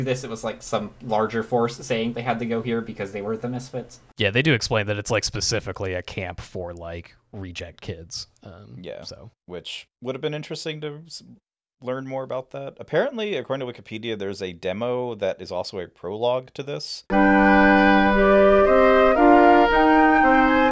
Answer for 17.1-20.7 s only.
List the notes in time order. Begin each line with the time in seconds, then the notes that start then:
17.10 G3 D4 B4 G5
18.13 G4 D5
18.65 C4 C5 D#5
19.15 D4 F4 A#4 F5
19.68 D#4 G5
20.22 C4 C5
20.46 G#5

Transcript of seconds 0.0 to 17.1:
this. It was like some larger force saying they had to go here because they were the misfits. Yeah, they do explain that it's like specifically a camp for like reject kids. Um, Yeah. So which would have been interesting to learn more about that. Apparently, according to Wikipedia, there's a demo that is also a prologue to this.